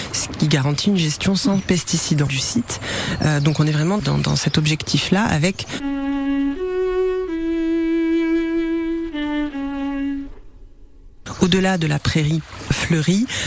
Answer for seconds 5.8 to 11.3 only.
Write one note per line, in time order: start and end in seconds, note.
5.80 6.54 C#4
6.56 7.27 F#4
7.27 9.12 E4
9.12 9.49 D4
9.51 10.25 C#4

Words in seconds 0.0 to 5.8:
ce qui garantit une gestion sans pesticides du site. Euh, donc, on est vraiment dans, dans cet objectif-là avec,